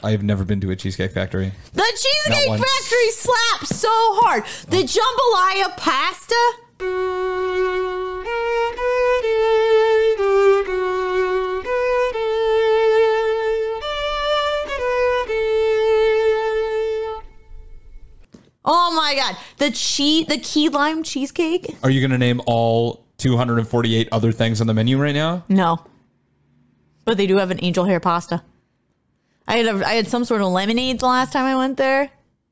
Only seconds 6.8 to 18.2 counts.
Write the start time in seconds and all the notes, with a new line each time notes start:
6.80 F#4
8.24 A#4
8.76 B4
9.21 A4
10.17 G4
10.66 F#4
11.65 B4
12.12 A4
13.81 D5
14.68 C#5
14.78 B4
15.27 A4